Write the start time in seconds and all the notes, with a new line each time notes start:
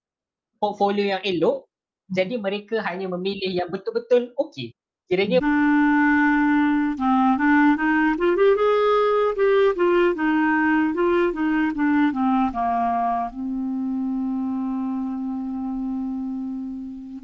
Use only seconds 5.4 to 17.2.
5.40 D4
6.98 C4
7.37 D4
7.76 D#4
8.18 F4
8.36 G4
8.56 G#4
9.35 G4
9.75 F4
10.14 D#4
10.94 F4
11.32 D#4
11.74 D4
12.12 C4
12.52 A#3
13.29 C4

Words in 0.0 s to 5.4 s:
portfolio yang elok jadi mereka hanya memilih yang betul-betul okey. Kiranya